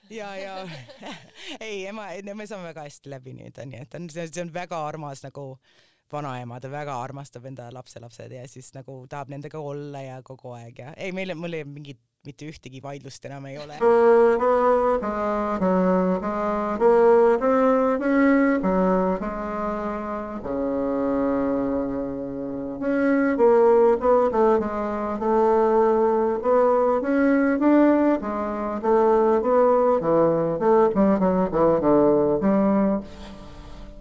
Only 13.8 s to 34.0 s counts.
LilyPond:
\new Staff \with { instrumentName = "bassoon" } { \time 4/4 \tempo 4 = 100 ais4 b4 gis4 fis4 | gis4 ais4 c'4 cis'4 | fis4 gis2 cis4~ | cis2. cis'4 |
ais4 b8 a8 gis4 a4~ | a4 b4 cis'4 d'4 | gis4 a4 b4 e4 | a8 g8 fis8 e8 d4 g4 | }